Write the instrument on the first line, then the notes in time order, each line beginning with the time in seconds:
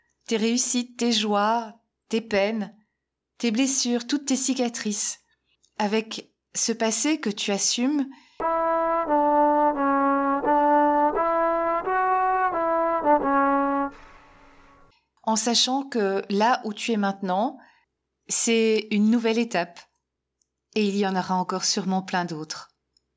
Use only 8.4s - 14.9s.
trombone
8.40 E4
9.07 D4
9.74 C#4
10.44 D4
11.15 E4
11.85 F#4
12.52 E4
13.03 D4
13.22 C#4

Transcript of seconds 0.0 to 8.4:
tes réussites, tes joies, tes peines, tes blessures, toutes tes cicatrices, avec ce passé que tu assumes